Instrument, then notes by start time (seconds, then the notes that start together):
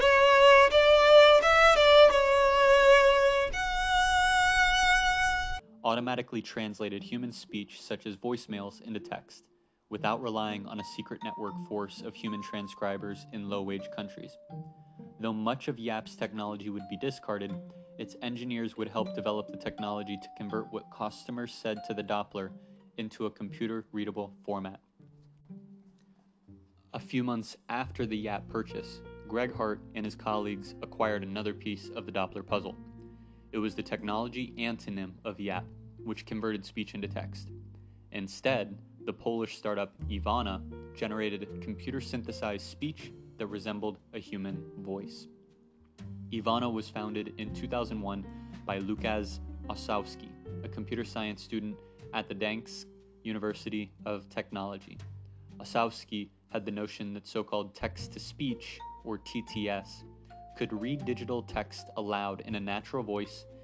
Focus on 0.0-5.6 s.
violin
0.00 C#5
0.71 D5
1.42 E5
1.75 D5
2.11 C#5
3.53 F#5